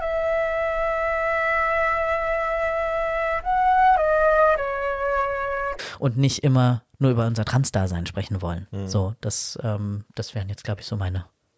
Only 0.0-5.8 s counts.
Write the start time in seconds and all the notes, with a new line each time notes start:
0.00 E5
3.42 F#5
3.97 D#5
4.57 C#5